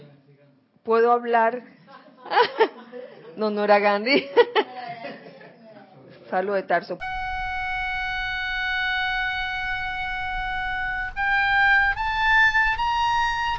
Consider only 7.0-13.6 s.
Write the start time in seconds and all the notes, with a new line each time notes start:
7.00 F#5
11.15 G5
11.95 A5
12.77 A#5